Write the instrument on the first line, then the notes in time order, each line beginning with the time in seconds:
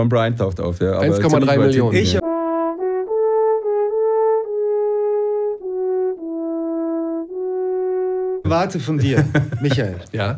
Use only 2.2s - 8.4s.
horn
2.21 E4
2.77 F#4
3.07 A4
3.62 G#4
3.89 A4
4.44 G#4
5.60 F#4
6.17 E4
7.28 F#4